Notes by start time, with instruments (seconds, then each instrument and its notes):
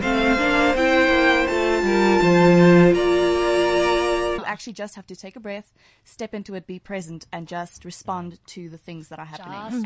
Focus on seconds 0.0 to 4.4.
0.00 cello A3, viola C4, violin C5 F5
0.38 cello A#3, viola D4
0.74 cello C4, viola E4, violin G5
1.07 cello A#3
1.47 cello A3, viola F4, violin A5
1.82 cello G3, violin A#4
2.21 cello F3, violin C5
2.93 cello A#3, violin D5 A#5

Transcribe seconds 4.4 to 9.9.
You actually just have to take a breath, step into it, be present, and just respond to the things that are happening.